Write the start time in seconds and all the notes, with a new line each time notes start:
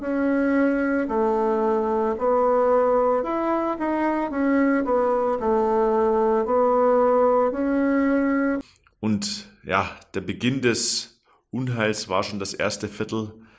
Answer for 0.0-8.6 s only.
0.00 C#4
1.08 A3
2.18 B3
3.23 E4
3.79 D#4
4.31 C#4
4.84 B3
5.40 A3
6.45 B3
7.51 C#4